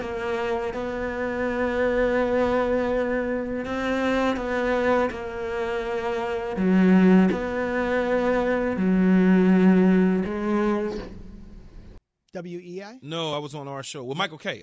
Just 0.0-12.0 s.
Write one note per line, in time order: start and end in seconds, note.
0.00 0.73 A#3
0.74 3.65 B3
3.65 4.36 C4
4.36 5.09 B3
5.10 6.56 A#3
6.56 7.29 F#3
7.31 8.76 B3
8.76 10.23 F#3
10.24 10.98 G#3